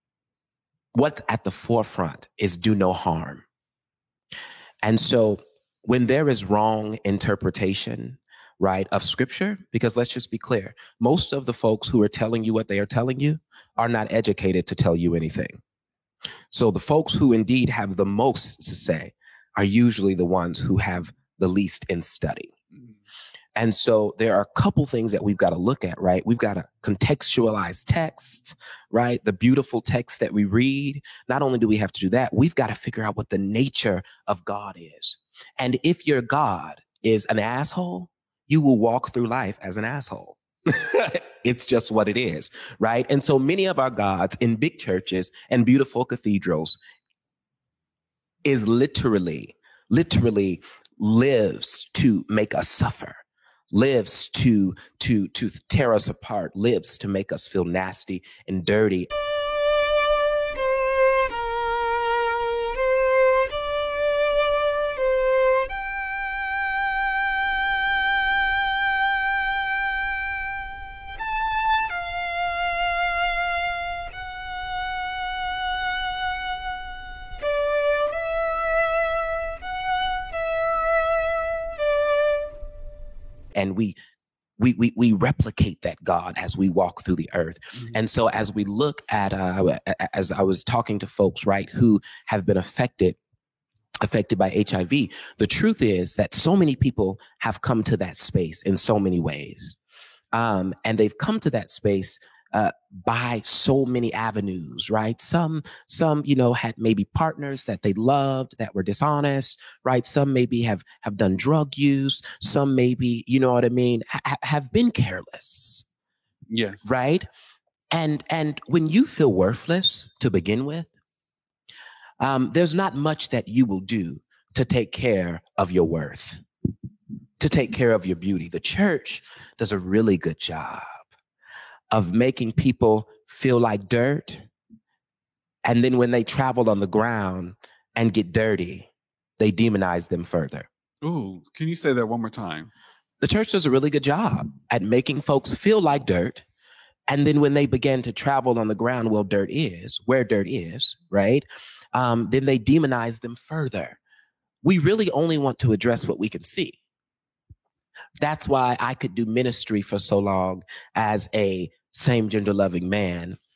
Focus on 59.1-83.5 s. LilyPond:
\new Staff \with { instrumentName = "violin" } { \time 4/4 \tempo 4 = 82 d''2 c''4 ais'4~ | ais'4 c''4 d''2 | c''4 g''2.~ | g''1~ |
g''8 a''4 f''2~ f''8~ | f''8 fis''2.~ fis''8~ | fis''4 d''4 e''2 | fis''4 e''2 d''4 | }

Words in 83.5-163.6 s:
and we we we, we replicate that god as we walk through the earth mm-hmm. and so as we look at uh as i was talking to folks right who have been affected affected by HIV. The truth is that so many people have come to that space in so many ways. Um, and they've come to that space uh, by so many avenues, right? Some, some, you know, had maybe partners that they loved that were dishonest, right? Some maybe have have done drug use. Some maybe, you know what I mean, ha- have been careless. Yes. Right. And and when you feel worthless to begin with, um, there's not much that you will do to take care of your worth, to take care of your beauty. The church does a really good job of making people feel like dirt. And then when they travel on the ground and get dirty, they demonize them further. Ooh, can you say that one more time? The church does a really good job at making folks feel like dirt. And then when they begin to travel on the ground, where dirt is where dirt is, right? Um, then they demonize them further. We really only want to address what we can see. That's why I could do ministry for so long as a same gender loving man,